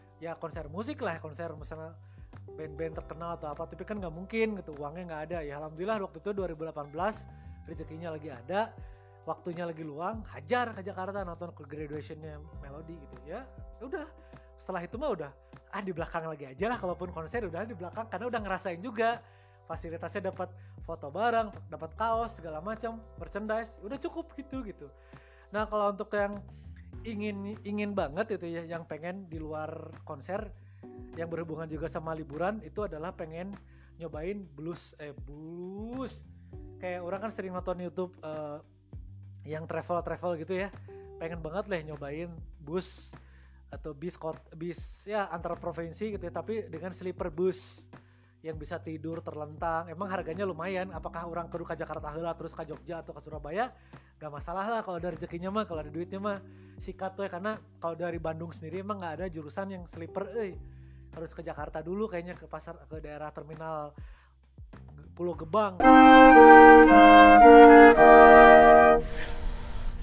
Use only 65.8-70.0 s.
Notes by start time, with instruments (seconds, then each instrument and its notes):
65.80 bassoon C4, clarinet D#4, oboe C5, flute G5
66.33 bassoon A#3, oboe G4
66.86 bassoon G#3, oboe C5, flute F5
67.39 bassoon A#3, clarinet D4, oboe A#4
67.68 oboe G#4
67.93 bassoon D#3, clarinet A#3, oboe G4, flute D#5